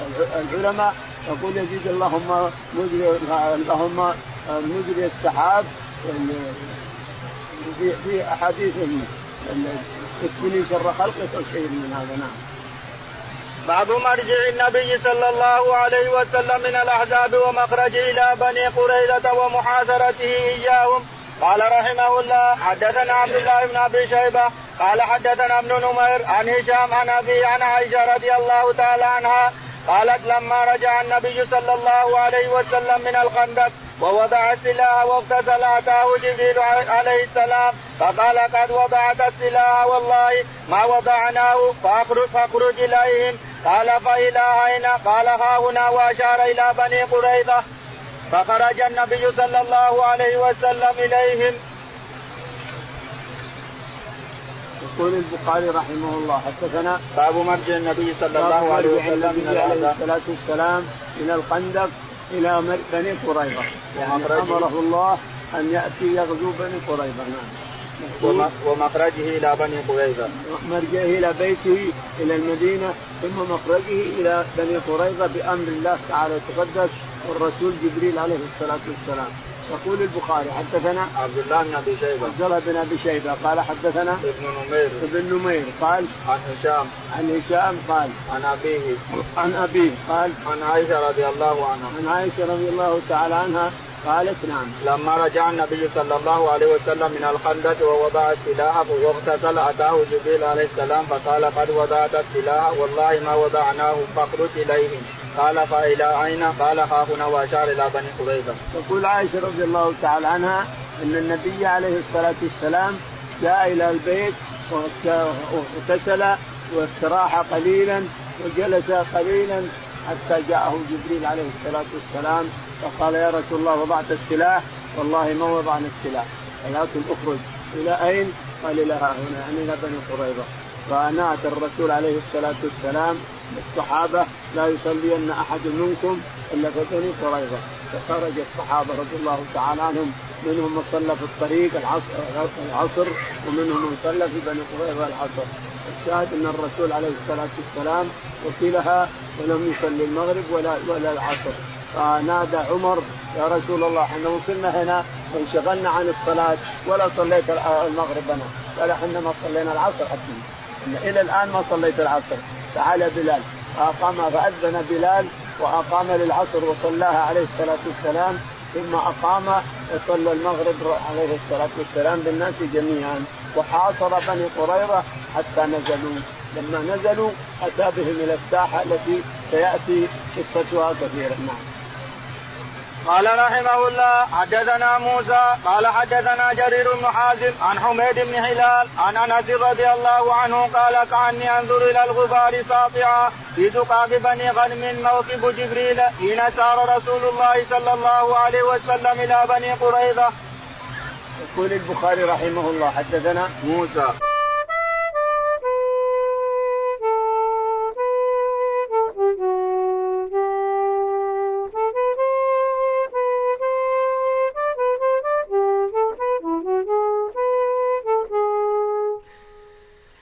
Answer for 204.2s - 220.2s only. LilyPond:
\new Staff \with { instrumentName = "saxophone" } { \time 4/4 \tempo 4 = 128 d''4 e''4 d''4 b'4~ | b'2 a'2 | b'2 a'8 g'8 fis'4~ | fis'4 g'2. |
a'8 b'8 c''2 b'4 | c''2 d''8 b'8 c''8 d''8 | g'4 a'8 b'8 e'8 fis'8 gis'4 | b'4. a'8 gis'2 | }